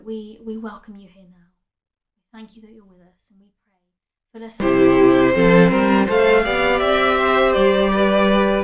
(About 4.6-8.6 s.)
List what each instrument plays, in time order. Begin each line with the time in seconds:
4.60 cello C3, viola E4, violin G4 C5
5.33 cello F3, viola C4, violin A4
5.71 cello G3, violin A#4
6.05 cello A3, viola A4, violin C5 F5
6.44 cello B3, viola G4, violin D5
6.79 cello C4, violin E5
7.17 violin C5
7.52 cello G3, violin D5
7.93 violin B4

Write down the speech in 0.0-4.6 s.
we, we welcome you here now. We thank you that you're with us and we pray, fill us